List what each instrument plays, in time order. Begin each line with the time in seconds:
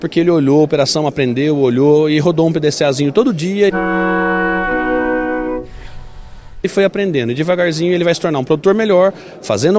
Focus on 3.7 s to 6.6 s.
3.70 bassoon F#3, clarinet E4, oboe F#4, flute A#4
4.65 bassoon B2, clarinet D#4, flute B4